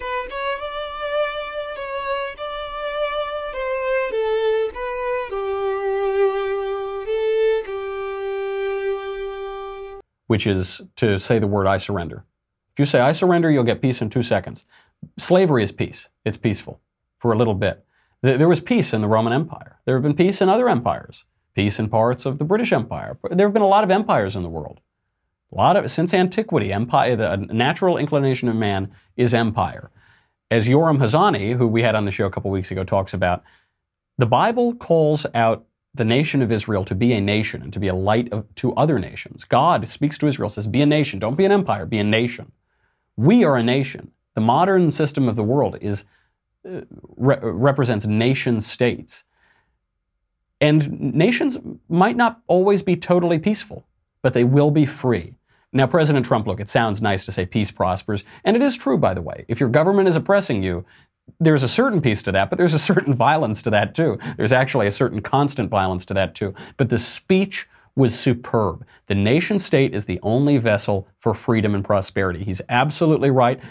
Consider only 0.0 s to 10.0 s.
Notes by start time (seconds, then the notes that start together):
0.00 B4
0.30 C#5
0.59 D5
1.76 C#5
2.37 D5
3.53 C5
4.11 A4
4.74 B4
5.30 G4
7.05 A4
7.66 G4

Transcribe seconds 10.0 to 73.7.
which is to say the word I surrender. If you say I surrender, you'll get peace in two seconds. Slavery is peace. It's peaceful for a little bit. There was peace in the Roman Empire. There have been peace in other empires, peace in parts of the British Empire. There have been a lot of empires in the world. A lot of since antiquity, empire, the uh, natural inclination of man is empire. As Yoram Hazony, who we had on the show a couple weeks ago, talks about, the Bible calls out the nation of Israel to be a nation and to be a light of, to other nations. God speaks to Israel, says, "Be a nation. Don't be an empire. Be a nation." We are a nation. The modern system of the world is re- represents nation states. And nations might not always be totally peaceful, but they will be free. Now, President Trump, look, it sounds nice to say peace prospers, and it is true, by the way. If your government is oppressing you, there's a certain peace to that, but there's a certain violence to that too. There's actually a certain constant violence to that too. But the speech was superb. The nation state is the only vessel for freedom and prosperity. He's absolutely right.